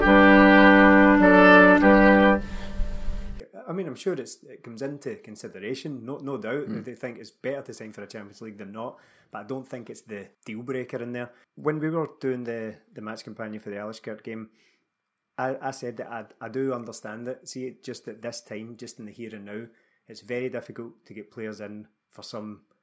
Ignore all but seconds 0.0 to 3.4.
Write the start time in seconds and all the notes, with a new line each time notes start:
0.00 G3 D4 G4 B4
1.19 F#3 A4 D5
1.80 G3 G4 B4